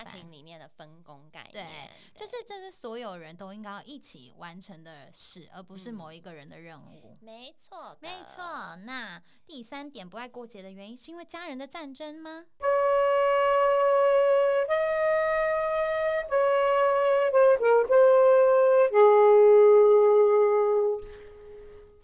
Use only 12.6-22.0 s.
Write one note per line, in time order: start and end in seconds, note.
12.60 14.67 C#5
14.67 16.25 D#5
16.28 17.31 C#5
17.31 17.57 C5
17.60 17.86 A#4
17.88 18.90 C5
18.90 21.01 G#4